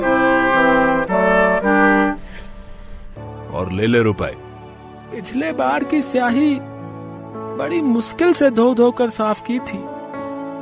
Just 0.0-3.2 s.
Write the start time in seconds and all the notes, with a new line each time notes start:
0.00 C3 E4 G4 C5
0.51 E3 C4
1.07 F#3 A3 A4 D5
1.60 G3 D4 G4 A#4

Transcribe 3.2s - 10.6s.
और ले ले रुपए। पिछले बार की स्याही बड़ी मुश्किल से धो धोकर साफ़ की थी।